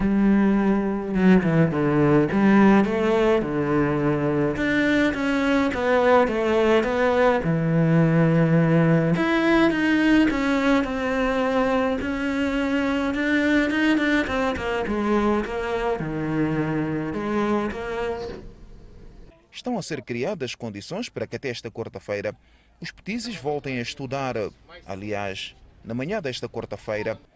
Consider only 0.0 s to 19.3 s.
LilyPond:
\new Staff \with { instrumentName = "cello" } { \time 4/4 \tempo 4 = 105 g2 fis8 e8 d4 | g4 a4 d2 | d'4 cis'4 b4 a4 | b4 e2. |
e'4 dis'4 cis'4 c'4~ | c'4 cis'2 d'4 | dis'8 d'8 c'8 ais8 gis4 ais4 | dis2 gis4 ais4 | }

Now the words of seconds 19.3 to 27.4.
estão a ser criadas condições para que até esta quarta-feira os petizes voltem a estudar. Aliás, na manhã desta quarta-feira,